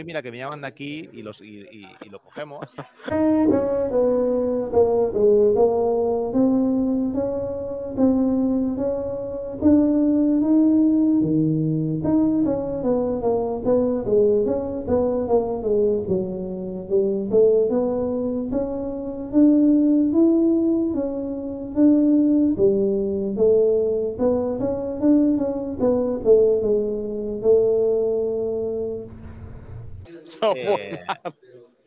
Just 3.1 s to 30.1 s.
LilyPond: \new Staff \with { instrumentName = "tuba" } { \time 4/4 \tempo 4 = 74 dis'8 cis'8 b4 ais8 gis8 ais4 | c'4 cis'4 c'4 cis'4 | d'4 dis'4 dis4 dis'8 cis'8 | b8 ais8 b8 gis8 cis'8 b8 ais8 gis8 |
fis4 g8 a8 b4 cis'4 | d'4 e'4 cis'4 d'4 | g4 a4 b8 cis'8 d'8 cis'8 | b8 a8 gis4 a2 | }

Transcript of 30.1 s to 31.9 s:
Eh,